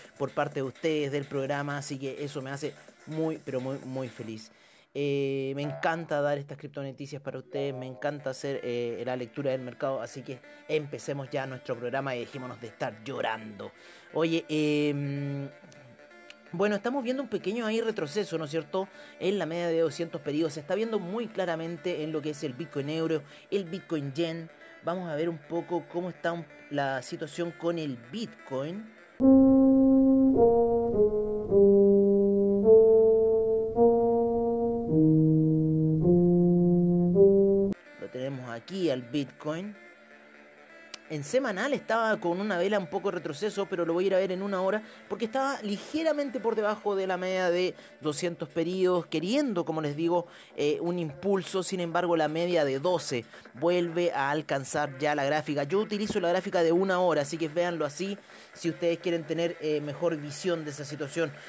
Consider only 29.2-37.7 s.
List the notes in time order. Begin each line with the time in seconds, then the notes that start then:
29.20 C4
30.36 A#3
30.92 G#3
31.50 G3
32.62 A3
33.75 A#3
34.88 D#3
36.03 F3
37.13 G3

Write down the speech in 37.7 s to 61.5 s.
Lo tenemos aquí al Bitcoin. En semanal estaba con una vela un poco retroceso, pero lo voy a ir a ver en una hora, porque estaba ligeramente por debajo de la media de 200 periodos, queriendo, como les digo, eh, un impulso. Sin embargo, la media de 12 vuelve a alcanzar ya la gráfica. Yo utilizo la gráfica de una hora, así que véanlo así si ustedes quieren tener eh, mejor visión de esa situación.